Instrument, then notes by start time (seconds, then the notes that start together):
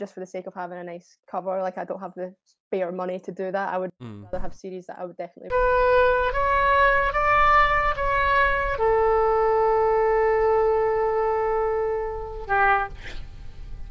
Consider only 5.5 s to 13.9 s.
oboe
5.50 B4
6.33 C#5
7.12 D5
7.96 C#5
8.78 A4
12.47 G4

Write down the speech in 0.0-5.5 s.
just for the sake of having a nice cover. Like I don't have the spare money to do that. I would mm. rather have series that I would definitely